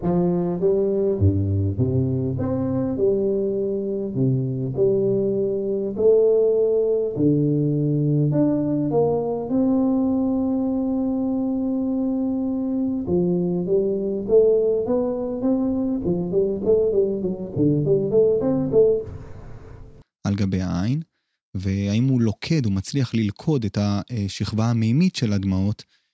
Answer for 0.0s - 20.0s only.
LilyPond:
\new Staff \with { instrumentName = "tuba" } { \time 4/4 \tempo 4 = 101 f4 g4 g,4 c4 | c'4 g2 c4 | g2 a2 | d2 d'4 ais4 |
c'1~ | c'2 f4 g4 | a4 b4 c'4 f8 g8 | a8 g8 fis8 d8 g8 a8 c'8 a8 | }